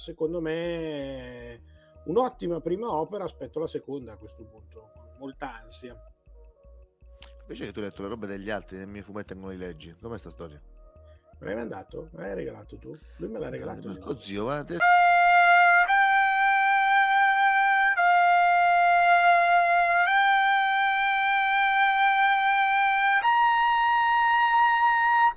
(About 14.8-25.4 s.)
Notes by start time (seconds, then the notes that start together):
14.80 F5
15.87 G5
17.96 F5
20.06 G5
23.22 A#5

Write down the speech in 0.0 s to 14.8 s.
secondo me, un'ottima prima opera. Aspetto la seconda a questo punto, con molta ansia. Invece che tu hai letto le robe degli altri nel mio fumetto non li leggi. Com'è sta storia? Me l'hai mandato? Me l'hai regalato tu? Lui me l'ha regalato. Porco zio, ma te